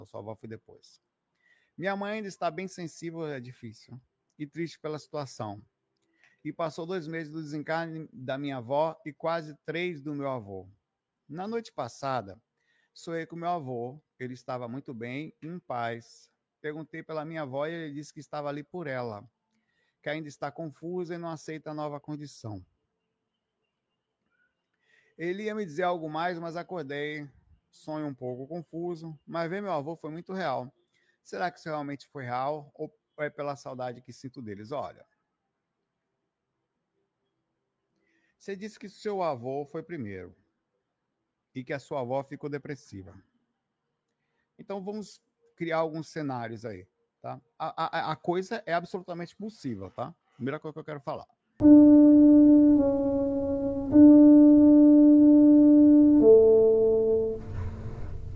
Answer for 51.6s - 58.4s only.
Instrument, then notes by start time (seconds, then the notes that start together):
tuba
51.60 D4
52.75 C#4
53.91 D4
56.20 A3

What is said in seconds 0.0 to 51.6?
sua avó foi depois. Minha mãe ainda está bem sensível, é difícil, e triste pela situação. E passou dois meses do desencarne da minha avó e quase três do meu avô. Na noite passada, Sonhei com meu avô, ele estava muito bem, em paz. Perguntei pela minha avó e ele disse que estava ali por ela, que ainda está confusa e não aceita a nova condição. Ele ia me dizer algo mais, mas acordei, sonho um pouco confuso, mas ver meu avô foi muito real. Será que isso realmente foi real ou é pela saudade que sinto deles? Olha, você disse que seu avô foi primeiro e que a sua avó ficou depressiva. Então vamos criar alguns cenários aí, tá? A, a, a coisa é absolutamente possível, tá? Primeira coisa que eu quero falar